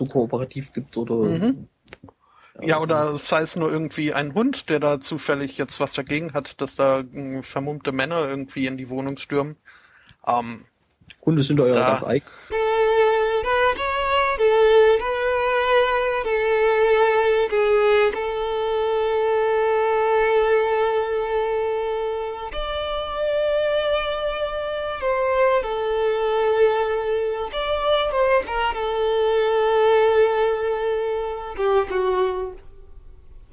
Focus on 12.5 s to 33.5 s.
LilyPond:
\new Staff \with { instrumentName = "violin" } { \time 4/4 \tempo 4 = 96 a'4. b'8 cis''4 a'4 | b'2 a'2 | gis'4 a'2.~ | a'1 |
d''1 | c''4 a'2. | d''4 c''8 ais'8 a'2~ | a'2~ a'8 g'8 fis'4 | }